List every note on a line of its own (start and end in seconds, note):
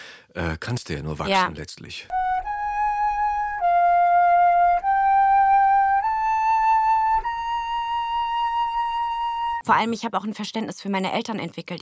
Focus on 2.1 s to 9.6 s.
2.10 2.40 F#5
2.44 3.60 G#5
3.60 4.80 F5
4.81 6.01 G5
6.01 7.21 A5
7.23 9.61 A#5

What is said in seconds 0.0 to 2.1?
äh, kannst du ja nur wachsen Ja. letztlich.